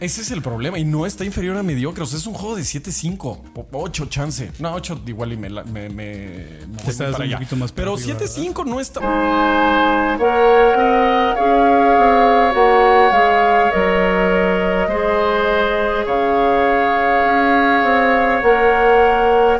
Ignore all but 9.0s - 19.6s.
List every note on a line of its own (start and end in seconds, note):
9.00 10.18 G#3
9.00 10.20 D#4
9.00 10.18 C5
9.00 10.18 G#5
10.18 10.74 A#3
10.18 11.37 A#4
10.18 10.77 C#5
10.18 11.35 F#5
10.74 11.32 C4
10.74 11.35 D#5
11.35 11.97 C#4
11.35 12.50 G#4
11.35 14.87 C#5
11.35 12.52 F5
11.97 12.54 C4
12.50 13.11 A#3
12.50 13.09 F#4
12.50 13.12 F#5
13.11 13.69 G#3
13.11 13.71 G#4
13.11 13.71 F5
13.71 14.87 F#3
13.71 14.88 A#4
13.71 16.06 D#5
14.87 16.05 G#3
14.87 18.43 G#4
14.87 16.05 C5
16.05 17.24 C#3
16.05 19.58 C#5
16.05 18.40 F5
17.24 17.83 C#4
17.83 18.41 C4
18.40 19.59 A#3
18.40 19.59 A#4
18.40 19.58 F#5